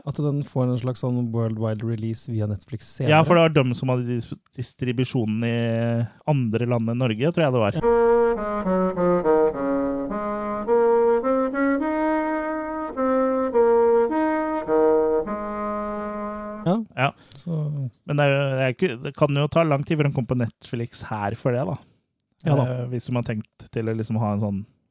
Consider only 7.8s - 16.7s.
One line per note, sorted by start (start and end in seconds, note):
7.81 8.35 A#3
8.35 8.64 G#3
8.64 8.92 F#3
8.95 9.22 F3
9.22 9.51 D#3
9.52 10.08 C#3
10.08 10.65 G#3
10.65 11.22 A#3
11.22 11.50 C4
11.52 11.79 C#4
11.79 12.93 D#4
12.95 13.52 C4
13.52 14.08 A#3
14.08 14.65 D#4
14.66 15.23 D#3
15.25 16.66 G#3